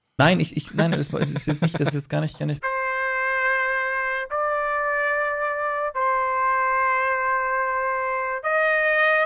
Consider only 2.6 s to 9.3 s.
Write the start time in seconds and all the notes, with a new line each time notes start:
2.62 C5
4.30 D5
5.94 C5
8.43 D#5